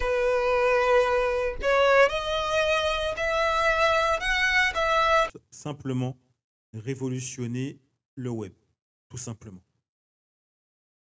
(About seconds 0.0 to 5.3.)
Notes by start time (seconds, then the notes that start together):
0.00 B4
1.61 C#5
2.09 D#5
3.16 E5
4.20 F#5
4.75 E5